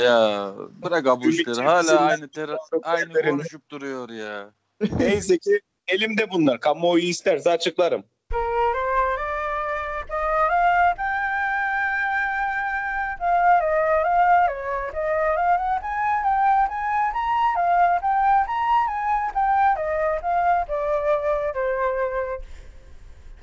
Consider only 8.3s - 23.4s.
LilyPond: \new Staff \with { instrumentName = "flute" } { \time 4/4 \tempo 4 = 136 ais'4 c''4 d''2 | dis''4 f''4 g''2~ | g''2. f''4 | dis''4 f''4 cis''4 dis''4 |
f''8 fis''8 gis''4 g''4 gis''4 | ais''4 f''4 g''4 ais''4 | gis''4 g''4 dis''4 f''4 | d''2 c''2 | }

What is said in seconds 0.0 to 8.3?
Ya bırak abi işleri. Hala aynı ter aynı konuşup duruyor ya. Neyse ki elimde bunlar. Kamuoyu isterse açıklarım.